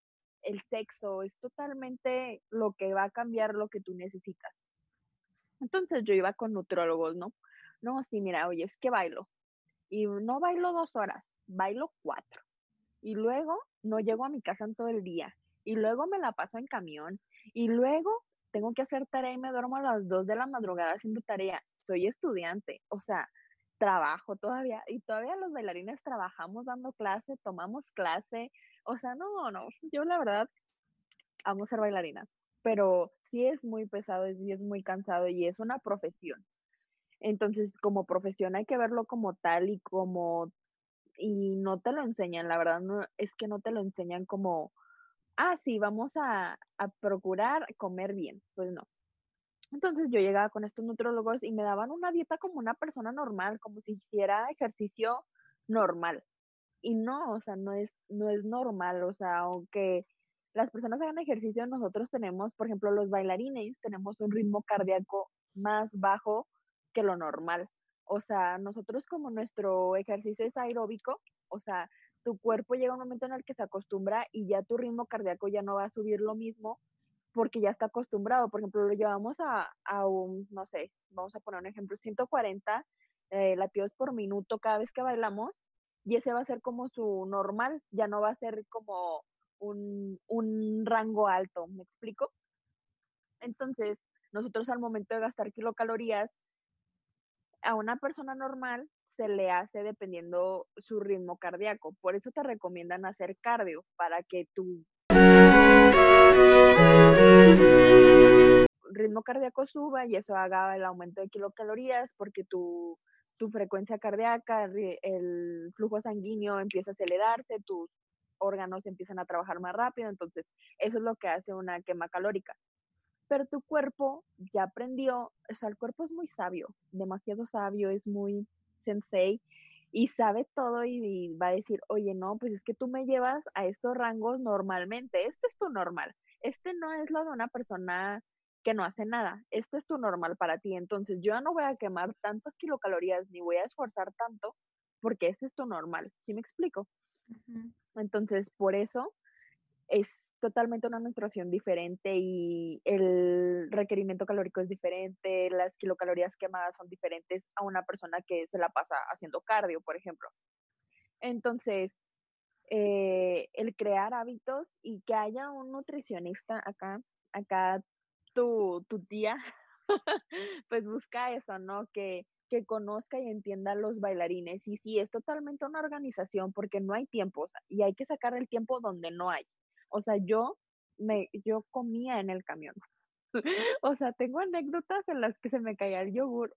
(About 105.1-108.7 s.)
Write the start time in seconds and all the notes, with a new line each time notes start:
105.10 F#3 C#4 A#4 F#5
105.51 G#3 B4
105.92 A#3 F#4 C#5 E5
106.34 B3 B4 D#5
106.75 E3 G#4 C#5
107.16 F#3 F#4 A#4
107.46 E4
107.55 B2 D#4 F#4 B4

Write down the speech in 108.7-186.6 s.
ritmo cardíaco suba y eso haga el aumento de kilocalorías, porque tu, tu frecuencia cardíaca, el flujo sanguíneo empieza a acelerarse, tus órganos empiezan a trabajar más rápido, entonces eso es lo que hace una quema calórica. Pero tu cuerpo ya aprendió, o sea, el cuerpo es muy sabio, demasiado sabio, es muy sensei, y sabe todo y, va a decir, oye, no, pues es que tú me llevas a estos rangos normalmente, este es tu normal, este no es lo de una persona que no hace nada, este es tu normal para ti, entonces yo no voy a quemar tantas kilocalorías ni voy a esforzar tanto porque este es tu normal, ¿sí me explico? Entonces, por eso es totalmente una nutrición diferente y el requerimiento calórico es diferente, las kilocalorías quemadas son diferentes a una persona que se la pasa haciendo cardio, por ejemplo. Entonces, eh, el crear hábitos y que haya un nutricionista acá, acá tu, tu tía, pues busca eso, ¿no? Que, que conozca y entienda los bailarines. Y sí, es totalmente una organización porque no hay tiempo y hay que sacar el tiempo donde no hay. O sea, yo me, yo comía en el camión. o sea, tengo anécdotas en las que se me caía el yogur.